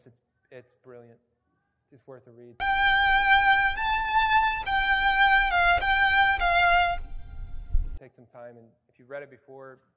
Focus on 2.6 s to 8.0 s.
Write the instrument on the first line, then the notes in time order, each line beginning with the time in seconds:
violin
2.60 G5
3.75 A5
4.65 G5
5.50 F5
5.80 G5
6.39 F5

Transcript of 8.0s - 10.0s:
Take some time. And if you've read it before,